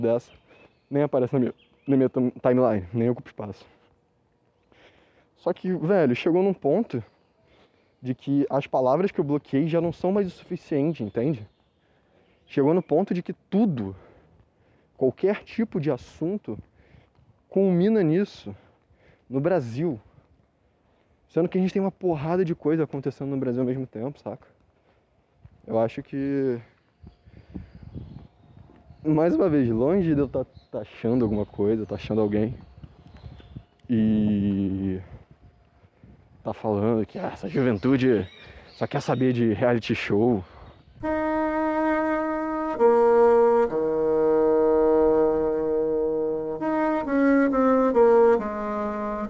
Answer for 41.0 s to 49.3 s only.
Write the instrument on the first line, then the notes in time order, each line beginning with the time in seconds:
bassoon
41.02 D#4
42.78 A#3
43.68 D#3
46.59 D#4
47.05 C#4
47.50 C4
47.93 A#3
48.38 G#3